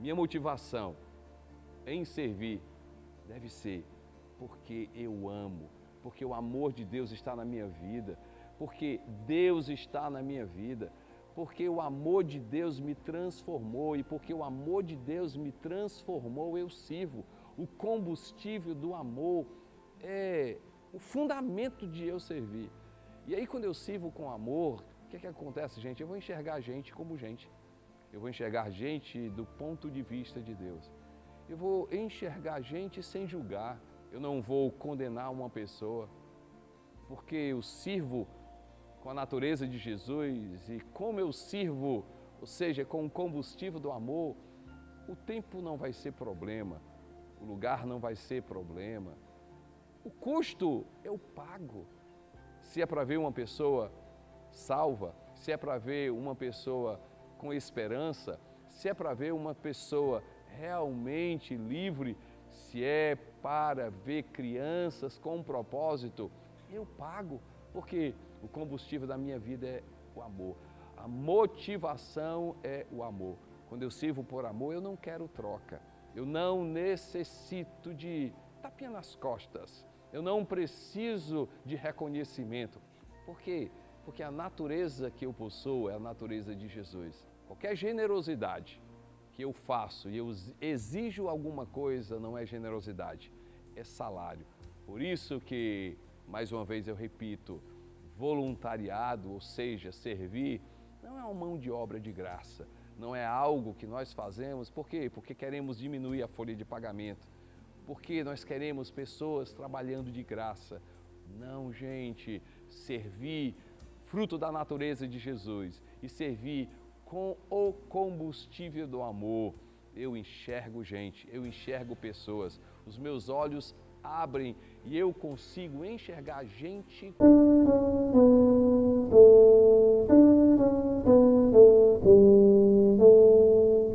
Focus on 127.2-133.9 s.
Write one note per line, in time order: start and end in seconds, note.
127.20 127.64 D4
127.64 128.13 C#4
128.13 129.10 B3
129.11 130.08 A3
130.09 130.57 D4
130.57 131.05 C#4
131.05 131.52 B3
131.52 132.00 A3
132.04 132.98 G3
132.98 133.94 A3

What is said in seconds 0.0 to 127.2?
minha motivação em servir deve ser porque eu amo, porque o amor de Deus está na minha vida, porque Deus está na minha vida, porque o amor de Deus me transformou e porque o amor de Deus me transformou, eu sirvo. O combustível do amor é o fundamento de eu servir. E aí, quando eu sirvo com amor, o que, é que acontece, gente? Eu vou enxergar a gente como gente. Eu vou enxergar gente do ponto de vista de Deus. Eu vou enxergar a gente sem julgar. Eu não vou condenar uma pessoa, porque eu sirvo com a natureza de Jesus e como eu sirvo, ou seja, com o combustível do amor, o tempo não vai ser problema, o lugar não vai ser problema. O custo eu pago se é para ver uma pessoa salva, se é para ver uma pessoa com esperança, se é para ver uma pessoa realmente livre, se é para ver crianças com um propósito, eu pago, porque o combustível da minha vida é o amor. A motivação é o amor. Quando eu sirvo por amor, eu não quero troca. Eu não necessito de tapinha nas costas. Eu não preciso de reconhecimento. Por quê? Porque a natureza que eu possuo é a natureza de Jesus. Qualquer generosidade que eu faço e eu exijo alguma coisa não é generosidade, é salário. Por isso que, mais uma vez eu repito, voluntariado, ou seja, servir, não é uma mão de obra de graça, não é algo que nós fazemos, por quê? Porque queremos diminuir a folha de pagamento porque nós queremos pessoas trabalhando de graça. Não, gente, servir fruto da natureza de Jesus e servir com o combustível do amor. Eu enxergo gente, eu enxergo pessoas, os meus olhos abrem e eu consigo enxergar gente